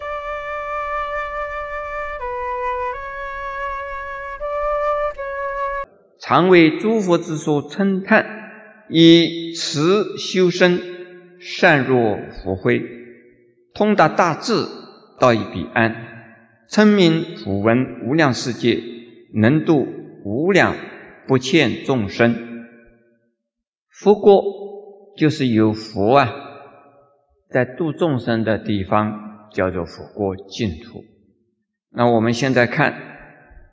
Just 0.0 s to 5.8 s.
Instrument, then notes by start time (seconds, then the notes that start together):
flute
0.00 D5
2.20 B4
2.92 C#5
4.39 D5
5.16 C#5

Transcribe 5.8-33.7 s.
常为诸佛之所称叹，以慈修身。善若佛慧，通达大智，道义彼岸，称名普闻无量世界，能度无量不欠众生。佛国就是有佛啊，在度众生的地方叫做佛国净土。那我们现在看，